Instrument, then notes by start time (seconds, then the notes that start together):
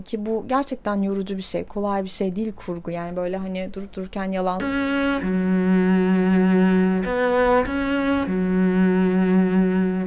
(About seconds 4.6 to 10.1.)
cello
4.60 C#4
5.21 F#3
7.04 B3
7.66 C#4
8.26 F#3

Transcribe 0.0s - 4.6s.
ki bu gerçekten yorucu bir şey. Kolay bir şey değil kurgu. Yani böyle hani durup dururken yalan